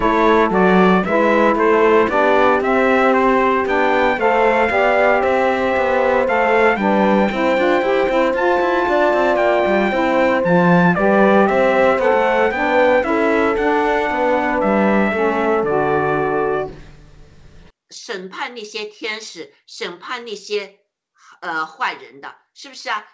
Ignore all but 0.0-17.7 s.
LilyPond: <<
  \new Staff \with { instrumentName = "trumpet" } { \time 4/4 \tempo 4 = 115 cis''4 d''4 e''4 c''4 | d''4 e''4 c''4 g''4 | f''2 e''2 | f''4 g''2. |
a''2 g''2 | a''4 d''4 e''4 fis''4 | g''4 e''4 fis''2 | e''2 d''2 | }
  \new Staff \with { instrumentName = "horn" } { \time 4/4 a'2 b'4 a'4 | g'1 | c''4 d''4 c''2~ | c''4 b'4 c''2~ |
c''4 d''2 c''4~ | c''4 b'4 c''2 | b'4 a'2 b'4~ | b'4 a'2. | }
  \new Staff \with { instrumentName = "saxophone" } { \time 4/4 e'4 fis'4 e'2 | d'4 c'2 d'4 | a'4 g'2. | a'4 d'4 e'8 f'8 g'8 e'8 |
f'2. e'4 | f'4 g'2 a'4 | d'4 e'4 d'2~ | d'4 cis'4 fis'2 | }
  \new Staff \with { instrumentName = "cello" } { \time 4/4 a4 fis4 gis4 a4 | b4 c'2 b4 | a4 b4 c'4 b4 | a4 g4 c'8 d'8 e'8 c'8 |
f'8 e'8 d'8 c'8 ais8 g8 c'4 | f4 g4 c'4 b16 a8. | b4 cis'4 d'4 b4 | g4 a4 d2 | }
>>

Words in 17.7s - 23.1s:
审判那些天使，审判那些呃坏人的，是不是啊？